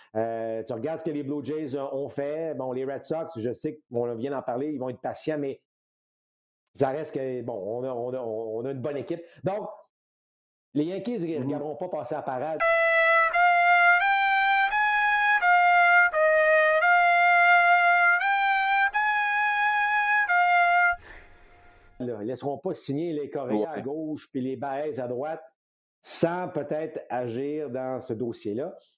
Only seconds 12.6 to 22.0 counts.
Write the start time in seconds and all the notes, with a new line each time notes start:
12.60 E5
13.33 F5
14.00 G5
14.70 G#5
15.41 F5
16.12 D#5
16.81 F5
18.19 G5
18.93 G#5
20.27 F5